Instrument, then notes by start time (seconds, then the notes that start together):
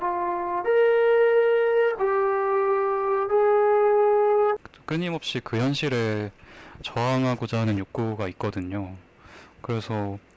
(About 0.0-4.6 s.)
trombone
0.00 F4
0.64 A#4
1.99 G4
3.29 G#4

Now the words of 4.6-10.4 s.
끊임없이 그 현실에 저항하고자 하는 욕구가 있거든요. 그래서